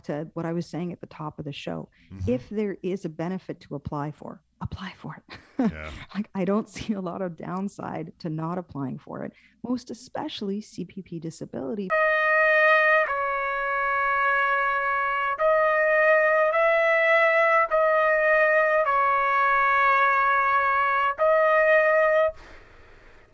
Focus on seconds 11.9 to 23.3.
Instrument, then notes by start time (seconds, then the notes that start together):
trumpet
11.90 D#5
13.07 C#5
15.38 D#5
16.52 E5
17.70 D#5
18.85 C#5
21.18 D#5